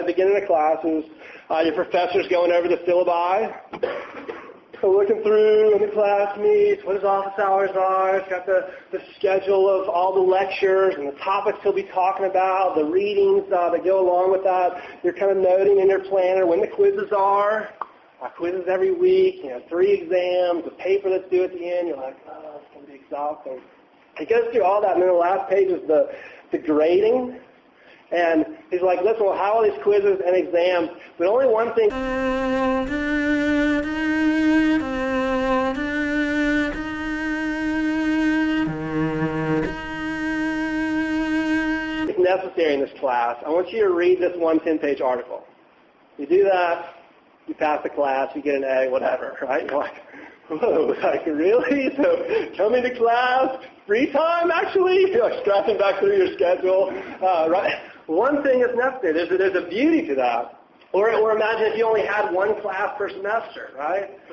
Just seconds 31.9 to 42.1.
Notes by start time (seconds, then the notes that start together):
31.90 C4
32.87 D4
33.83 D#4
34.80 C4
35.75 D4
36.73 D#4
38.66 D#3
39.65 D#4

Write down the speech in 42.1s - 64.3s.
is necessary in this class. I want you to read this one 10-page article. You do that, you pass the class, you get an A, whatever, right? You're like, whoa, like really? So coming to class, free time actually? You're like stressing back through your schedule, uh, right? One thing is necessary. There's a, there's a beauty to that. Or, or imagine if you only had one class per semester, right?